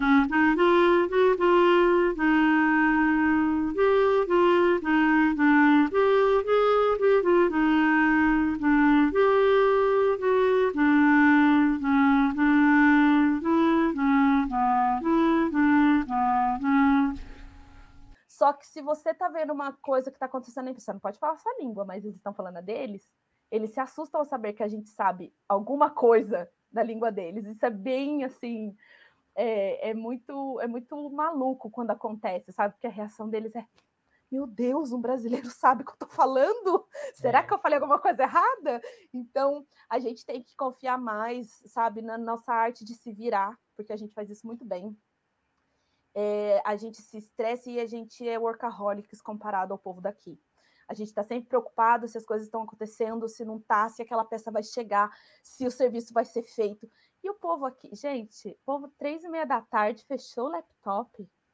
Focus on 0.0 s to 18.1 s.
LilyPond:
\new Staff \with { instrumentName = "clarinet" } { \time 4/4 \tempo 4 = 112 cis'8 dis'8 f'4 fis'8 f'4. | dis'2. g'4 | f'4 dis'4 d'4 g'4 | gis'4 g'8 f'8 dis'2 |
d'4 g'2 fis'4 | d'2 cis'4 d'4~ | d'4 e'4 cis'4 b4 | e'4 d'4 b4 cis'4 | }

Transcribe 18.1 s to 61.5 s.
Só que se você está vendo uma coisa que está acontecendo, você não pode falar a sua língua, mas eles estão falando a deles, eles se assustam ao saber que a gente sabe alguma coisa da língua deles. Isso é bem assim. É, é, muito é muito maluco quando acontece, sabe? Porque a reação deles é meu Deus, um brasileiro sabe o que eu estou falando? Será é. que eu falei alguma coisa errada? Então, a gente tem que confiar mais, sabe, na nossa arte de se virar, porque a gente faz isso muito bem. É, a gente se estressa e a gente é workaholics comparado ao povo daqui. A gente está sempre preocupado se as coisas estão acontecendo, se não está, se aquela peça vai chegar, se o serviço vai ser feito. E o povo aqui, gente, povo três e meia da tarde fechou o laptop,